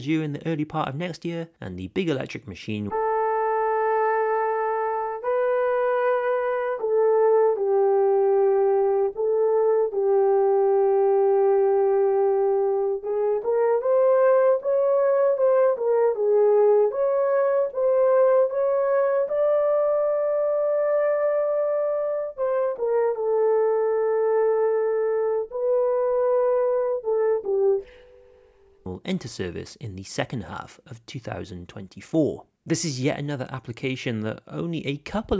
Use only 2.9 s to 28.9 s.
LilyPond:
\new Staff \with { instrumentName = "horn" } { \time 4/4 \tempo 4 = 77 a'2. b'4~ | b'4 a'4 g'2 | a'4 g'2.~ | g'4 gis'8 ais'8 c''4 cis''4 |
c''8 ais'8 gis'4 cis''4 c''4 | cis''4 d''2.~ | d''4 c''8 ais'8 a'2~ | a'4 b'2 a'8 g'8 | }